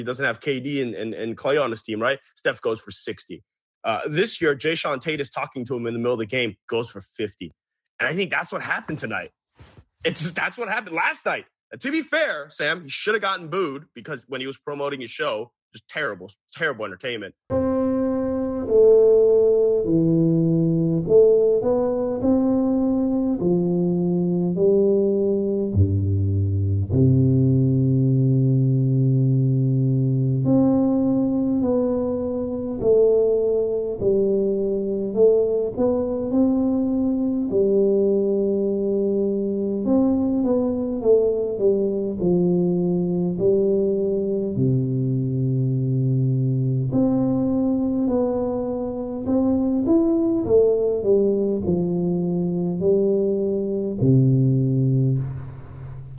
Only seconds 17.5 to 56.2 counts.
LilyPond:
\new Staff \with { instrumentName = "tuba" } { \time 4/4 \tempo 4 = 51 c'4 a4 e4 a8 b8 | c'4 f4 g4 g,4 | c2. c'4 | b4 a4 g4 a8 b8 |
c'4 g2 c'8 b8 | a8 g8 f4 g4 c4~ | c4 c'4 b4 c'8 e'8 | a8 g8 f4 g4 c4 | }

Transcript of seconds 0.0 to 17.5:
doesn't have KD and, and, and Klay on his team right Steph goes for 60 uh, this year Jae'Sean Tate is talking to him in the middle of the game goes for 50 and I think that's what happened tonight it's just, that's what happened last night and to be fair, Sam, he should have gotten booed because when he was promoting his show, just terrible, terrible entertainment.